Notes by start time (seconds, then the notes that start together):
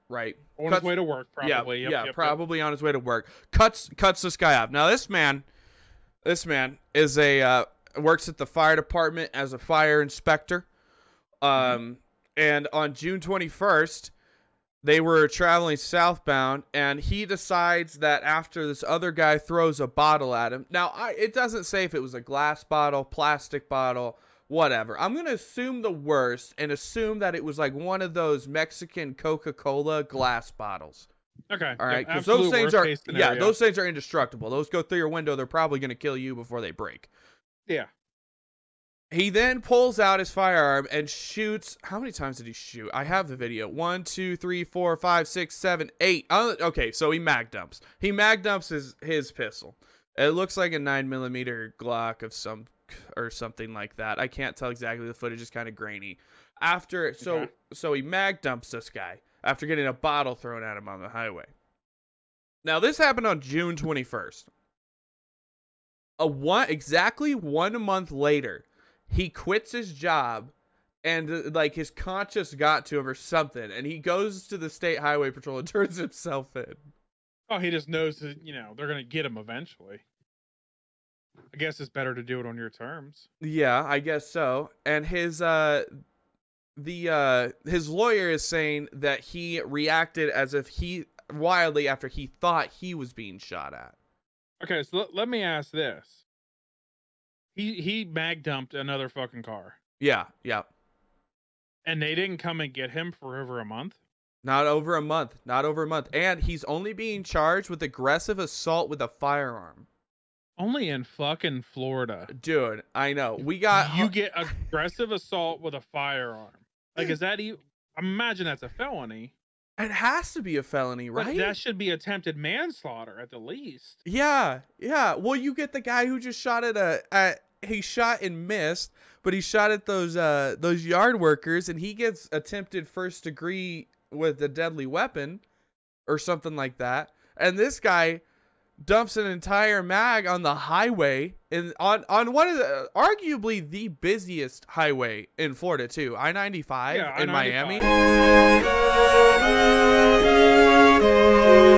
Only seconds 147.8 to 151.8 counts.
147.80 G#3 D#4 C5 G#5
148.60 A#3 A#4 C#5 F#5
149.40 C4 G#4 D#5
150.23 C#4 F5
150.63 C#5
151.00 G#3 C5 D#5
151.44 F#4